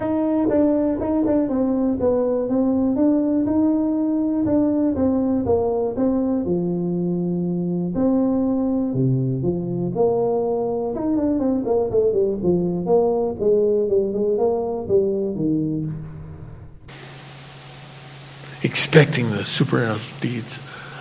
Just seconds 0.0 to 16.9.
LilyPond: \new Staff \with { instrumentName = "tuba" } { \time 4/4 \tempo 4 = 121 dis'4 d'4 dis'8 d'8 c'4 | b4 c'4 d'4 dis'4~ | dis'4 d'4 c'4 ais4 | c'4 f2. |
c'2 c4 f4 | ais2 dis'8 d'8 c'8 ais8 | a8 g8 f4 ais4 gis4 | g8 gis8 ais4 g4 dis4 | }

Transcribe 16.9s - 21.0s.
Expecting the supernatural deeds